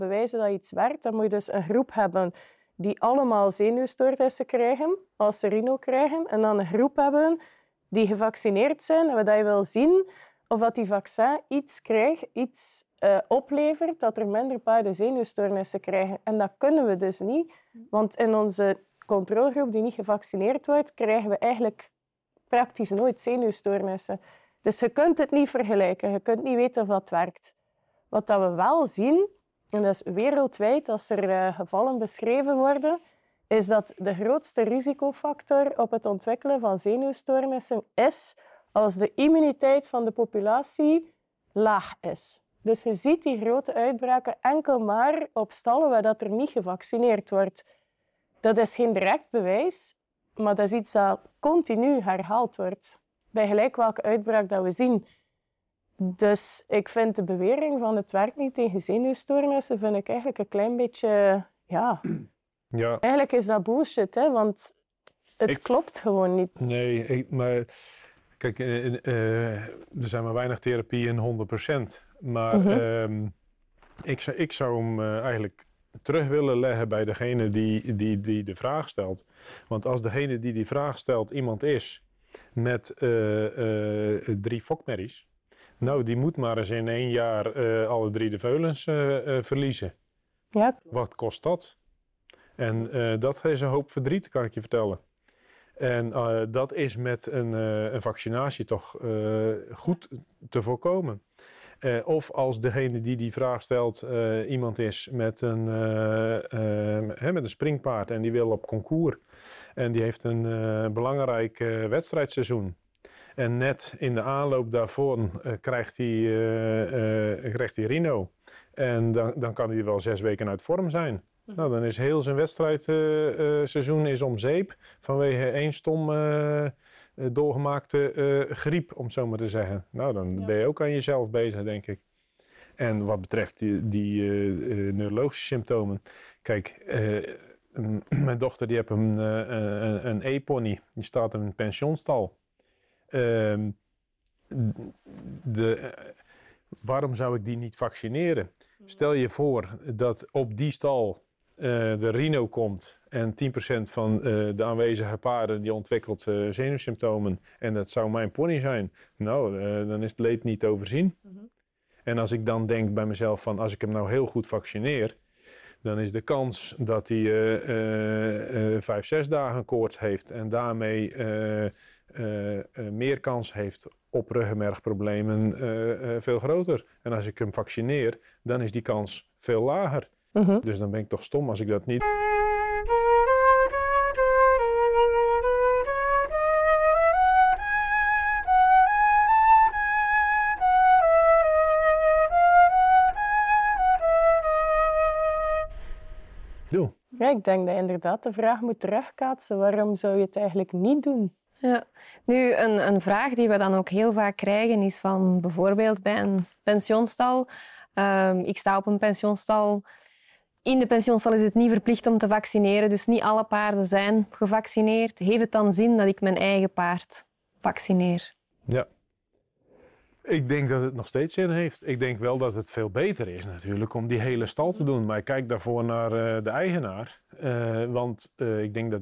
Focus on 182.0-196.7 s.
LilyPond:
\new Staff \with { instrumentName = "flute" } { \time 4/4 \tempo 4 = 140 gis'2 ais'4 c''4 | cis''4 c''4 ais'2 | b'4 cis''4 dis''4. e''8 | fis''4 gis''2 fis''4 |
gis''4 a''4 gis''2 | fis''4 e''4 dis''2 | f''4 fis''4 gis''4. fis''8 | e''4 dis''2. | }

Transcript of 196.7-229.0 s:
doe. Ja, ik denk dat inderdaad de vraag moet terugkaatsen. Waarom zou je het eigenlijk niet doen? Ja, nu een, een vraag die we dan ook heel vaak krijgen is van bijvoorbeeld bij een pensioenstal. Um, ik sta op een pensioenstal. In de pensioenstal is het niet verplicht om te vaccineren, dus niet alle paarden zijn gevaccineerd. Heeft het dan zin dat ik mijn eigen paard vaccineer? Ja, ik denk dat het nog steeds zin heeft. Ik denk wel dat het veel beter is natuurlijk om die hele stal te doen. Maar ik kijk daarvoor naar uh, de eigenaar. Uh, want uh, ik denk dat